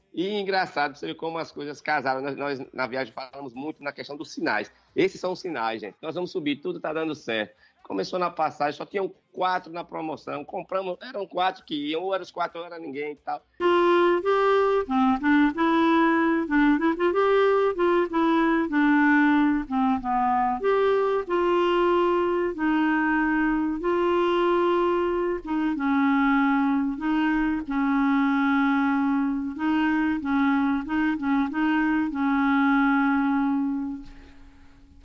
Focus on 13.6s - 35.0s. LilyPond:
\new Staff \with { instrumentName = "clarinet" } { \time 4/4 \tempo 4 = 94 f'4 g'4 c'8 d'8 e'4~ | e'8 d'8 e'16 f'16 g'4 f'8 e'4 | d'4. c'8 b4 g'4 | f'2 dis'2 |
f'2~ f'8 dis'8 cis'4~ | cis'4 dis'4 cis'2~ | cis'4 dis'4 cis'4 dis'8 cis'8 | dis'4 cis'2. | }